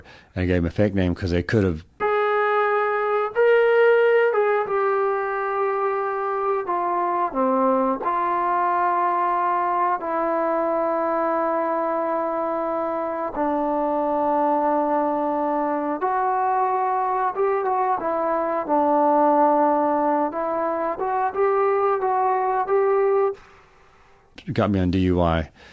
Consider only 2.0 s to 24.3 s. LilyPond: \new Staff \with { instrumentName = "trombone" } { \time 4/4 \tempo 4 = 90 gis'2 ais'4. gis'8 | g'2. f'4 | c'4 f'2. | e'1~ |
e'4 d'2.~ | d'4 fis'2 g'8 fis'8 | e'4 d'2~ d'8 e'8~ | e'8 fis'8 g'4 fis'4 g'4 | }